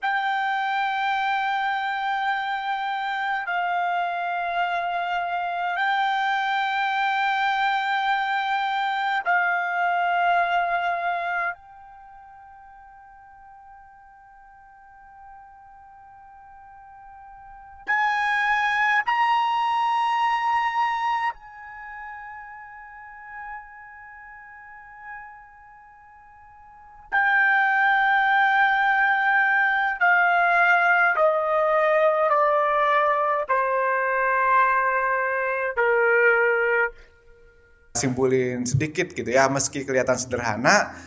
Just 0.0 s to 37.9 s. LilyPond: \new Staff \with { instrumentName = "trumpet" } { \time 4/4 \tempo 4 = 52 g''2. f''4~ | f''4 g''2. | f''2 g''2~ | g''2.~ g''8 gis''8~ |
gis''8 ais''2 gis''4.~ | gis''2.~ gis''8 g''8~ | g''2 f''4 dis''4 | d''4 c''2 ais'4 | }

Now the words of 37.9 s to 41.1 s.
simpulin sedikit gitu ya meski kelihatan sederhana